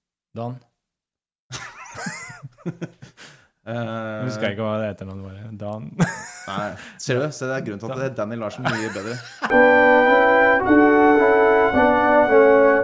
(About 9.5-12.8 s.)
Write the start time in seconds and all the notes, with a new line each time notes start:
9.50 B3 D4 B4 G5
10.05 C#4 E4
10.59 F#4 F#5
10.66 D4 A4
11.16 C#4 E4
11.73 B3 D4 D5
12.27 A3 C#4 C#5